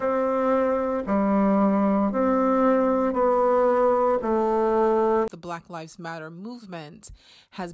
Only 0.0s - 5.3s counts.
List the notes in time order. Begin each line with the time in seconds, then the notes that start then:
0.00 C4
1.06 G3
2.11 C4
3.13 B3
4.22 A3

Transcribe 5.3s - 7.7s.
the Black Lives Matter movement has